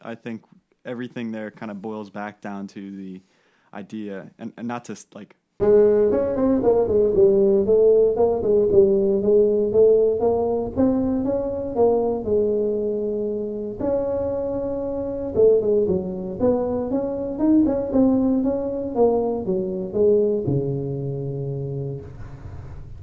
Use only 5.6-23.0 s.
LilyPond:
\new Staff \with { instrumentName = "tuba" } { \time 4/4 \tempo 4 = 117 gis4 cis'8 c'8 ais8 gis8 g4 | a4 ais8 gis8 g4 gis4 | a4 ais4 c'4 cis'4 | ais4 gis2. |
cis'2. a8 gis8 | fis4 b4 cis'4 dis'8 cis'8 | c'4 cis'4 ais4 fis4 | gis4 cis2. | }